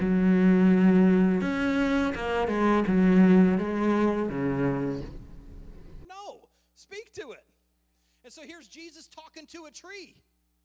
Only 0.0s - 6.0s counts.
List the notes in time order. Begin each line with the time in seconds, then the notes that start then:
0.00 F#3
1.41 C#4
2.15 A#3
2.47 G#3
2.87 F#3
3.58 G#3
4.29 C#3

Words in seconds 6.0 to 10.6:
No, speak to it. And so here's Jesus talking to a tree.